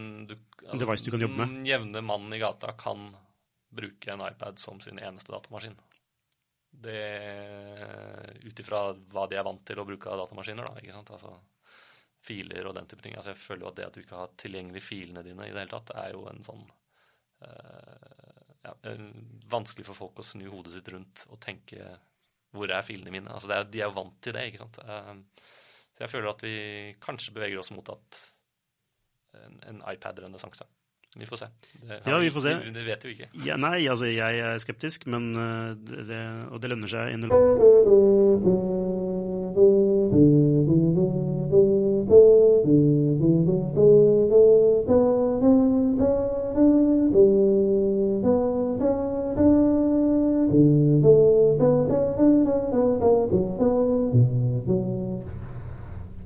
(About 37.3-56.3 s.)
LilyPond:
\new Staff \with { instrumentName = "tuba" } { \time 4/4 \tempo 4 = 107 b8 a8 g4 fis2 | g4 d4 e8 fis4 g8~ | g8 a4 d4 e8 fis8 gis8~ | gis8 a4 b4 c'4 cis'8~ |
cis'8 d'4 g2 b8~ | b8 cis'4 d'2 d8~ | d8 a4 b8 cis'8 d'8 cis'8 b8 | ais8 fis8 b4 b,4 fis4 | }